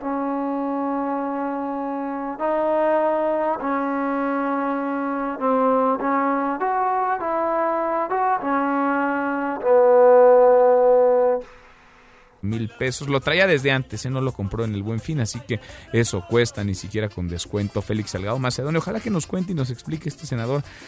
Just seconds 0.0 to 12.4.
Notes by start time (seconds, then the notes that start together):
0.00 C#4
2.39 D#4
3.60 C#4
5.39 C4
6.00 C#4
6.59 F#4
7.19 E4
8.09 F#4
8.41 C#4
9.61 B3